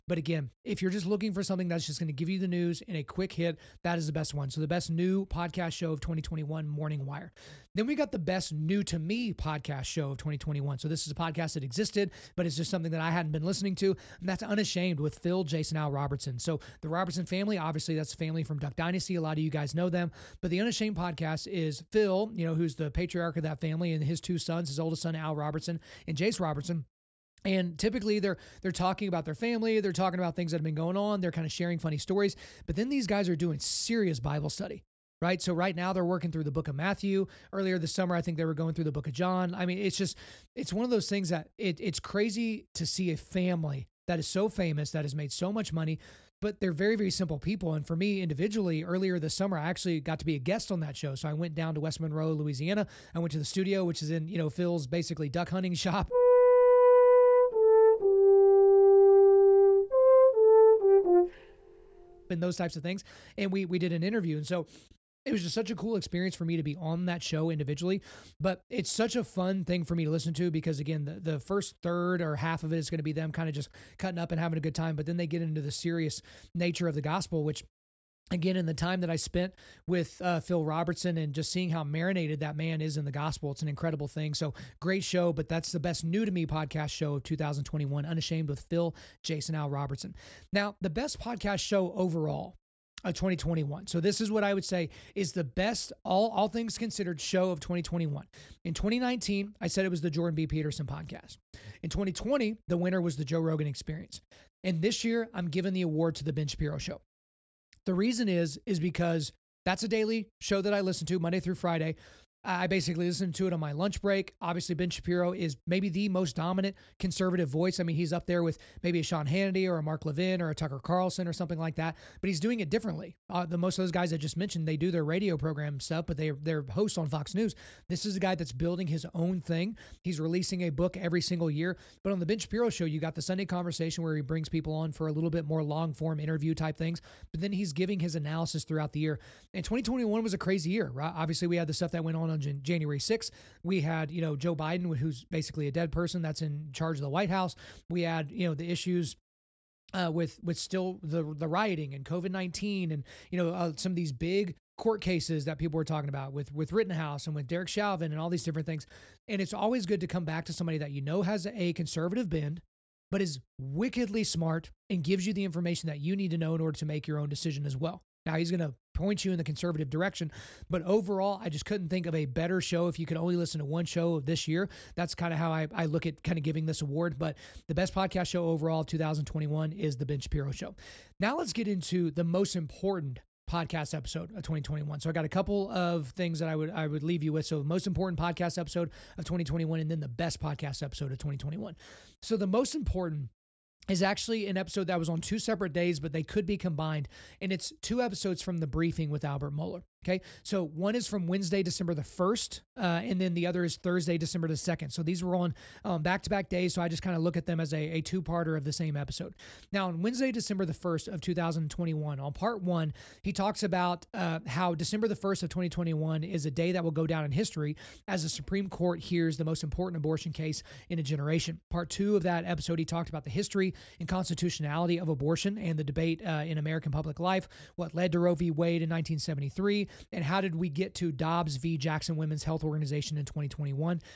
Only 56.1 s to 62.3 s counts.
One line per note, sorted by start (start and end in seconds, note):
56.10 57.51 B4
57.52 57.99 A4
58.00 59.88 G4
59.90 60.33 C5
60.33 60.80 A4
60.80 61.03 G4
61.04 61.28 F4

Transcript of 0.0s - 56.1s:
But again, if you're just looking for something that's just going to give you the news in a quick hit, that is the best one. So, the best new podcast show of 2021, Morning Wire. Then we got the best new to me podcast show of 2021. So, this is a podcast that existed, but it's just something that I hadn't been listening to. And that's Unashamed with Phil, Jason, Al Robertson. So, the Robertson family, obviously, that's family from Duck Dynasty. A lot of you guys know them. But the Unashamed podcast is Phil, you who's the patriarch of that family, and his two sons, his oldest son Al Robertson and Jase Robertson. And typically they're they're talking about their family, they're talking about things that have been going on, they're kind of sharing funny stories. But then these guys are doing serious Bible study right? So right now they're working through the book of Matthew. Earlier this summer, I think they were going through the book of John. I mean, it's just it's one of those things that it, it's crazy to see a family that is so famous, that has made so much money, but they're very, very simple people. And for me individually, earlier this summer, I actually got to be a guest on that show. So I went down to West Monroe, Louisiana. I went to the studio, which is in, you know, Phil's basically duck hunting shop